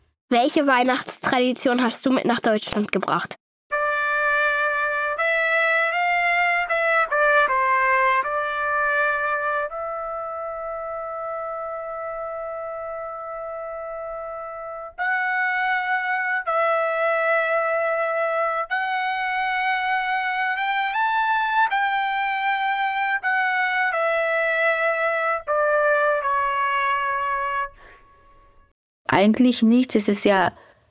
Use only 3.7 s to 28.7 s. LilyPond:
\new Staff \with { instrumentName = "trumpet" } { \time 4/4 \tempo 4 = 80 d''2 e''4 f''4 | e''8 d''8 c''4 d''2 | e''1~ | e''2. fis''4~ |
fis''4 e''2. | fis''2~ fis''8 g''8 a''4 | g''2 fis''4 e''4~ | e''4 d''4 cis''2 | }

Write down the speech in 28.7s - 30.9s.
Eigentlich nichts. Es ist ja,